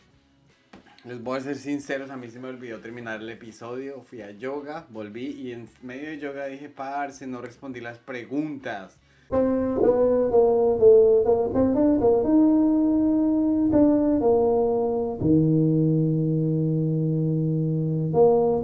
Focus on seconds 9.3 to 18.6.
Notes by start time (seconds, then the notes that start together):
9.32 C4
9.82 B3
10.31 A#3
10.79 A3
11.25 A#3
11.54 C4
11.75 D4
12.00 A#3
12.23 D#4
13.72 D4
14.20 A#3
15.20 D#3
18.13 A#3